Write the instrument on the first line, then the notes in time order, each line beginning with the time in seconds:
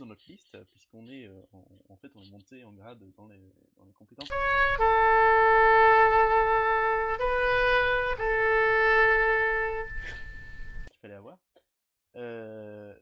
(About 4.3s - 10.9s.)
oboe
4.30 C#5
4.78 A4
7.19 B4
8.18 A4